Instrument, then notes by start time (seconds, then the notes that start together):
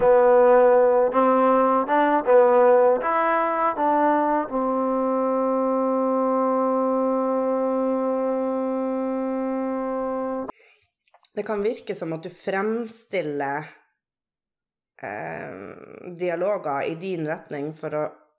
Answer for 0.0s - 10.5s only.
trombone
0.00 B3
1.12 C4
1.86 D4
2.25 B3
3.01 E4
3.76 D4
4.48 C4